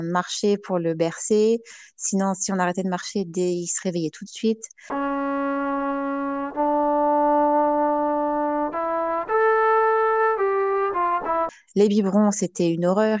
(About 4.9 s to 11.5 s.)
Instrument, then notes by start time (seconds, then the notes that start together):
trombone
4.90 C#4
6.54 D4
8.72 E4
9.28 A4
10.37 G4
10.93 F4
11.25 E4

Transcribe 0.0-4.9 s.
de marcher pour le bercer. Sinon, si on arrêtait de marcher, dès, il se réveillait tout de suite.